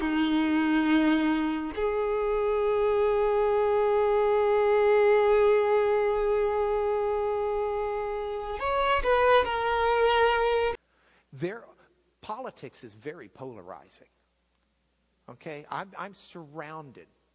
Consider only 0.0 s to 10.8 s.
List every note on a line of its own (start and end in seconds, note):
0.00 1.71 D#4
1.75 8.59 G#4
8.59 9.02 C#5
9.03 9.44 B4
9.44 10.73 A#4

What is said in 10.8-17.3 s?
There, politics is very polarizing. Okay, I'm, I'm surrounded